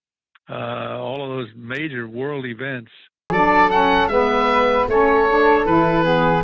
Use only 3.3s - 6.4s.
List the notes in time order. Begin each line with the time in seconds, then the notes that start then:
3.30 F#3 D4 A4 D5
3.70 C#4 F#5
4.07 G#3 B3 B4 E5
4.87 A3 C#4 A4 C#5
5.29 D4
5.65 E3 E4 B4
6.03 B3 G#4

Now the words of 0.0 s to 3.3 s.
uh, all of those major world events,